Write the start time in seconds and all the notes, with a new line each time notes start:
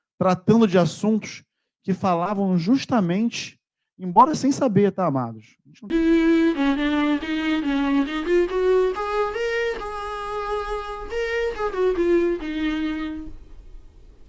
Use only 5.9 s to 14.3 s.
5.90 E4
6.55 C#4
6.76 D4
7.21 D#4
7.62 C#4
8.06 D#4
8.25 F4
8.49 F#4
8.95 G#4
9.34 A#4
9.79 G#4
11.10 A#4
11.55 G#4
11.73 F#4
11.96 F4
12.40 D#4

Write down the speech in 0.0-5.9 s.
tratando de assuntos que falavam justamente, embora sem saber, tá, amados? A gente não